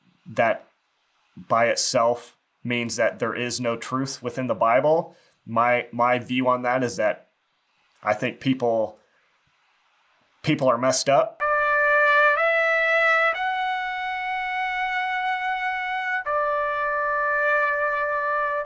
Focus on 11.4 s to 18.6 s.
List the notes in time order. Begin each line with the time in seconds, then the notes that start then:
11.40 D5
12.36 E5
13.34 F#5
16.25 D5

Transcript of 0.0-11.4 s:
that by itself means that there is no truth within the Bible. My my view on that is that I think people people are messed up.